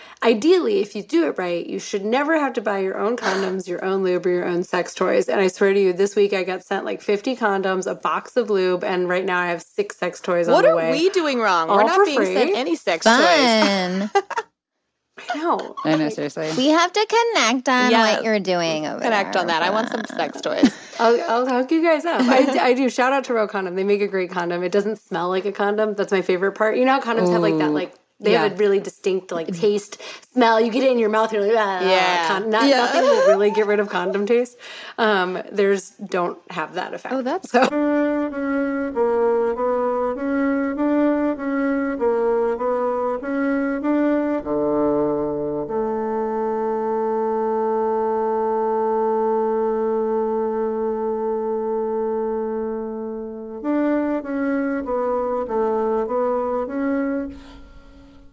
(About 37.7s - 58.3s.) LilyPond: \new Staff \with { instrumentName = "bassoon" } { \time 4/4 \tempo 4 = 98 d'4 cis'4 ais4 b4 | cis'4 d'4 cis'4 ais4 | b4 cis'4 d'4 d4~ | d4 a2.~ |
a1~ | a1~ | a2 d'4 cis'4 | b4 a4 b4 cis'4 | }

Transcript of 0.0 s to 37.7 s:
ideally, if you do it right, you should never have to buy your own condoms, your own lube, or your own sex toys. And I swear to you, this week I got sent like 50 condoms, a box of lube, and right now I have six sex toys what on the way. What are we doing wrong? We're not being free. sent any sex Fun. toys. I know. I know, seriously. We have to connect on yeah, what you're doing over Connect there. on that. I want some sex toys. I'll, I'll hook you guys up. I, I, do. Shout out to Royal Condom. They make a great condom. It doesn't smell like a condom. That's my favorite part. You know how condoms Ooh. have like that, like, they yeah. have a really distinct like taste, smell. You get it in your mouth, you're like, ah, yeah. Con- not, yeah. nothing will really get rid of condom taste. Um, there's don't have that effect. Oh, that's so.